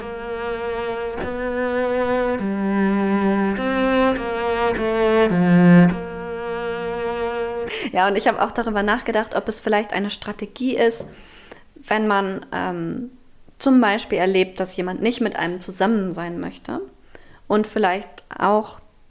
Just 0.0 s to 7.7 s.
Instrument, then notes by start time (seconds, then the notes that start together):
cello
0.00 A#3
1.23 B3
2.39 G3
3.57 C4
4.16 A#3
4.76 A3
5.30 F3
5.91 A#3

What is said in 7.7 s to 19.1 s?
ja, und ich habe auch darüber nachgedacht, ob es vielleicht eine Strategie ist, wenn man ähm, zum Beispiel erlebt, dass jemand nicht mit einem zusammen sein möchte und vielleicht auch